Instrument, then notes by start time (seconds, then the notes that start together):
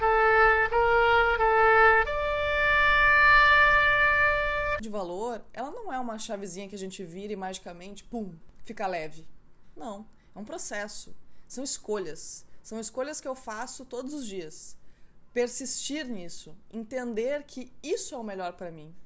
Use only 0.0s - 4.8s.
oboe
0.00 A4
0.71 A#4
1.38 A4
2.05 D5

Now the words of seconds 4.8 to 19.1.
de valor, ela não é uma chavezinha que a gente vira e magicamente, pum, fica leve. Não, é um processo. São escolhas. São escolhas que eu faço todos os dias persistir nisso, entender que isso é o melhor para mim.